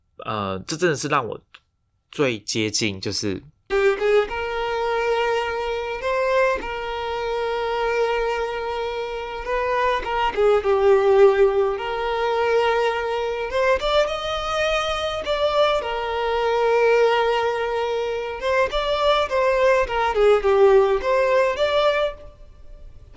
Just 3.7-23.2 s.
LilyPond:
\new Staff \with { instrumentName = "violin" } { \time 4/4 \tempo 4 = 104 g'8 gis'8 ais'2. | c''4 ais'2.~ | ais'2 b'4 ais'8 gis'8 | g'2 ais'2~ |
ais'4 c''8 d''8 dis''2 | d''4 ais'2.~ | ais'4. c''8 d''4 c''4 | ais'8 gis'8 g'4 c''4 d''4 | }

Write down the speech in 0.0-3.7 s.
呃，这真的是让我。最接近就是